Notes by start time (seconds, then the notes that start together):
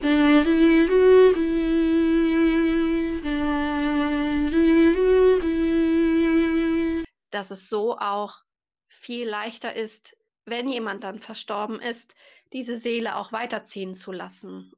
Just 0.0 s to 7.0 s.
0.02 D4
0.45 E4
0.88 F#4
1.34 E4
3.22 D4
4.52 E4
4.94 F#4
5.42 E4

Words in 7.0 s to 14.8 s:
dass es so auch viel leichter ist, wenn jemand dann verstorben ist, diese Seele auch weiterziehen zu lassen.